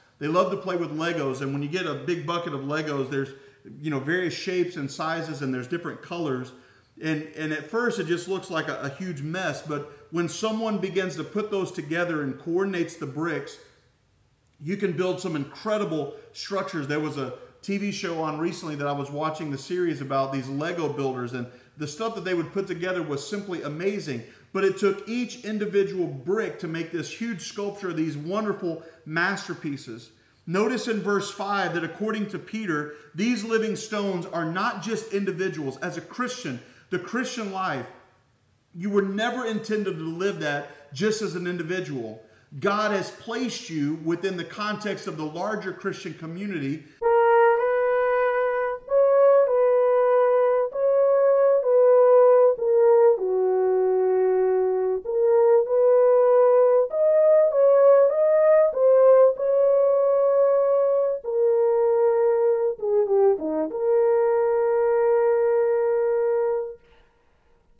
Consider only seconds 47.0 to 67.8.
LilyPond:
\new Staff \with { instrumentName = "horn" } { \time 4/4 \tempo 4 = 97 ais'4 b'2 cis''4 | b'2 cis''4. b'8~ | b'4 ais'4 fis'2~ | fis'4 ais'4 b'2 |
dis''4 cis''4 dis''4 c''4 | cis''2. ais'4~ | ais'4. gis'8 g'8 dis'8 ais'4~ | ais'1 | }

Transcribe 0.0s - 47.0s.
They love to play with Legos, and when you get a big bucket of Legos, there's you know various shapes and sizes, and there's different colors. And, and at first, it just looks like a, a huge mess. But when someone begins to put those together and coordinates the bricks, you can build some incredible structures. There was a TV show on recently that I was watching the series about these Lego builders, and the stuff that they would put together was simply amazing. But it took each individual brick to make this huge sculpture, these wonderful masterpieces. Notice in verse 5 that according to Peter, these living stones are not just individuals. As a Christian, the Christian life, you were never intended to live that just as an individual. God has placed you within the context of the larger Christian community